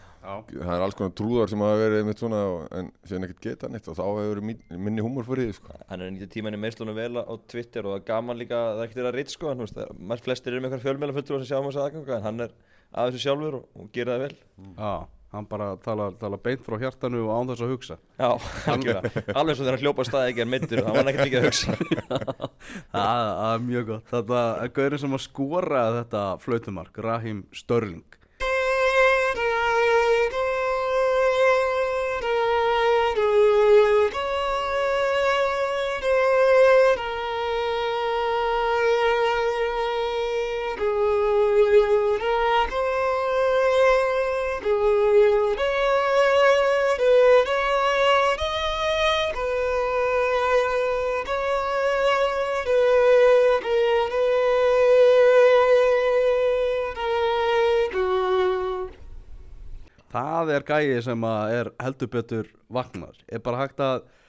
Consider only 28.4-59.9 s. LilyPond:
\new Staff \with { instrumentName = "violin" } { \time 4/4 \tempo 4 = 63 c''4 ais'4 c''2 | ais'4 gis'4 cis''2 | c''4 ais'2.~ | ais'4 gis'4. ais'8 c''4~ |
c''4 gis'4 cis''4. b'8 | cis''4 dis''4 b'2 | cis''4. b'4 ais'8 b'4~ | b'2 ais'4 fis'4 | }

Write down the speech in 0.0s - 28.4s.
Já. Það er alls konar trúðar sem hafa verið mitt svona og- en síðan ekkert geta neitt og þá hefur verið minni húmor fyrir því sko. Hann er nýttið tímanni meðslunum vel á Twitter og það er gaman líka, það er ekkert að ritt sko hann, flestir eru með eitthvað fjölmjöla fulltrúar sem sjá um þessu aðganga en hann er að þessu sjálfur og, og gerir það vel. Já, hann bara tala, tala beint frá hjartanu og án þess að hugsa. Já, algjörlega, alveg svo þegar hann hljópa staði ekki er myndir og hann var ekkert mikið að hugsa. Það það er mjög gott. Þetta er gaurin sem að skora þetta flautumark Rahim Störling